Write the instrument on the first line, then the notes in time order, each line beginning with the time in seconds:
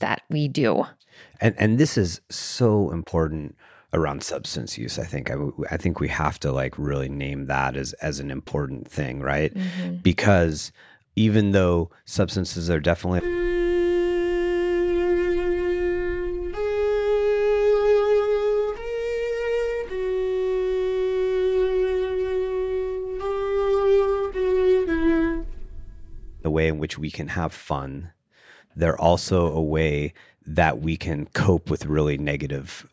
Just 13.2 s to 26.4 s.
viola
13.20 F4
16.53 G#4
18.76 A#4
19.89 F#4
23.19 G4
24.33 F#4
24.86 E4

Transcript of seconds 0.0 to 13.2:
that we do. And and this is so important around substance use. I think I, I think we have to like really name that as as an important thing, right? Mm-hmm. Because even though substances are definitely